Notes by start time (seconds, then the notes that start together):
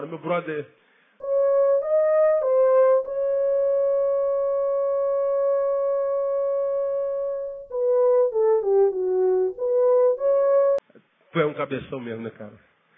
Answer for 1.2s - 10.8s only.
1.20 C#5
1.82 D#5
2.42 C5
3.04 C#5
7.70 B4
8.31 A4
8.62 G4
8.91 F#4
9.57 B4
10.17 C#5